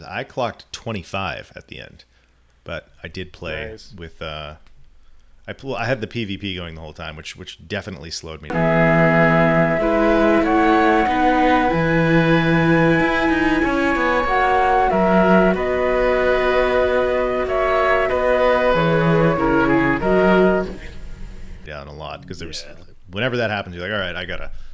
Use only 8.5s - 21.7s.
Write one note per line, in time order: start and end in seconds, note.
8.50 9.78 E3
8.50 9.78 B3
8.50 9.80 G#4
8.50 10.44 E5
9.78 10.42 G#3
9.78 11.06 E4
9.78 10.43 B4
10.42 11.05 A3
10.42 11.07 C#5
10.42 11.70 F#5
11.06 11.70 B3
11.06 11.68 D#4
11.06 13.63 B4
11.68 13.00 E3
11.68 14.23 E4
11.68 14.26 G#5
13.00 13.29 E4
13.29 13.61 D#4
13.63 13.95 C#4
13.63 14.90 C#5
13.95 14.24 B3
14.24 14.88 A#3
14.24 18.72 F#4
14.24 14.90 F#5
14.90 15.54 F#3
14.90 15.54 A#4
14.90 15.54 E5
15.54 17.45 B3
15.54 17.46 B4
15.54 17.47 D#5
17.45 18.09 A#3
17.45 18.08 C#5
17.45 18.09 E5
18.08 18.74 B3
18.08 19.36 B4
18.08 18.73 D#5
18.72 19.36 E3
18.72 19.36 G#4
18.72 20.00 C#5
19.36 20.00 C#3
19.36 20.00 E4
19.36 19.67 A#4
19.67 19.99 G#4
20.00 20.65 F#3
20.00 20.66 F#4
20.00 20.64 A#4
20.00 20.64 D#5